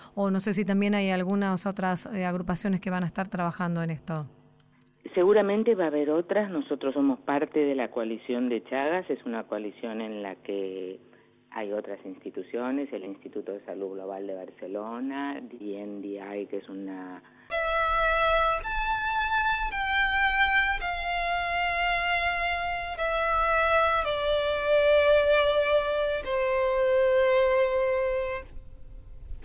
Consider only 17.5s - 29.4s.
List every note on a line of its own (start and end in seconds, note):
17.50 18.59 E5
18.63 19.71 A5
19.71 20.80 G5
20.80 22.97 F5
22.97 24.04 E5
24.04 26.22 D5
26.24 28.42 C5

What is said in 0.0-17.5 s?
O no sé si también hay algunas otras eh, agrupaciones que van a estar trabajando en esto. Seguramente va a haber otras. Nosotros somos parte de la coalición de Chagas. Es una coalición en la que hay otras instituciones, el Instituto de Salud Global de Barcelona, DNDI, que es una